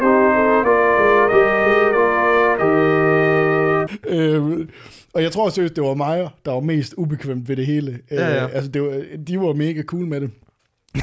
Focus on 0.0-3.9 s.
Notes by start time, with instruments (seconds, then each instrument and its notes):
0.00 tuba C4, trombone D#4, horn G4, trumpet C5
0.34 horn A4
0.62 tuba A#3, trombone F4, horn A#4, trumpet D5
0.97 tuba G#3
1.28 tuba G3, trombone G4, trumpet D#5
1.64 tuba G#3
1.92 tuba A#3, trombone F4, trumpet D5
2.57 tuba D#3, trombone G4, trumpet D#5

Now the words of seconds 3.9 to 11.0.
øhm, og jeg tror seriøst, det var mig, der var mest ubekvemt ved det hele. Ja, ja. Øh, altså, det var, de var mega cool med det.